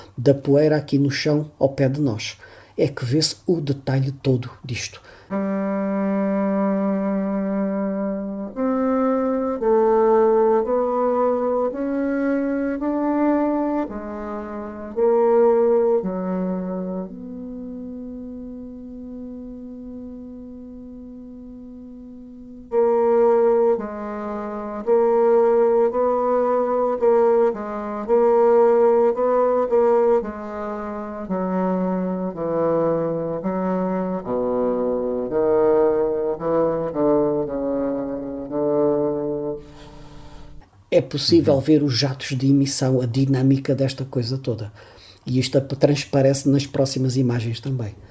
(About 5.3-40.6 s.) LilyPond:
\new Staff \with { instrumentName = "bassoon" } { \time 4/4 \tempo 4 = 56 g2. c'4 | a4 b4 cis'4 d'4 | gis4 ais4 fis4 b4~ | b1~ |
b16 ais4 gis4 ais4 b8.~ | b16 ais8 gis8 ais4 b8 ais8 gis8.~ | gis16 fis4 e4 fis8. b,4 | dis4 e8 d8 cis4 d4 | }